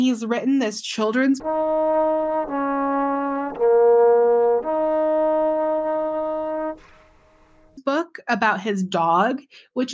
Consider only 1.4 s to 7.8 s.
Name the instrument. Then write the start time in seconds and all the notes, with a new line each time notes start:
trombone
1.40 D#4
2.47 C#4
3.55 A#3
4.62 D#4